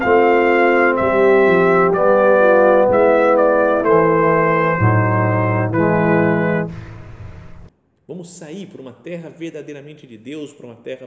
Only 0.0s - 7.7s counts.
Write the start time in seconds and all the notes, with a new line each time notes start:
0.00 A3 C4 F4 F5
0.96 G3 G4 E5
1.47 F3
1.93 G3 B3 D5
2.39 F4
2.88 G#3 E4 E5
3.36 D5
3.82 E3 A3 C5
4.78 A2 F#3 D#4
5.69 E3 G#3 E4 B4